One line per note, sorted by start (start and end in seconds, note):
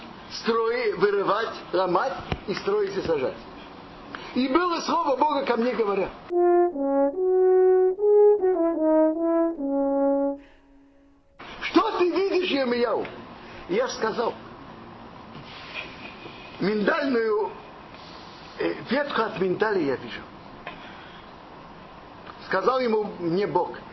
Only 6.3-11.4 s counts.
6.30 6.71 F4
6.72 7.13 C#4
7.13 7.94 F#4
7.97 8.38 G#4
8.39 8.54 F#4
8.54 8.74 E4
8.74 9.14 D#4
9.14 9.55 E4
9.57 10.38 C#4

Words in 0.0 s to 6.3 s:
Строить, вырывать, ломать и строить и сажать. И было слово Бога ко мне говоря,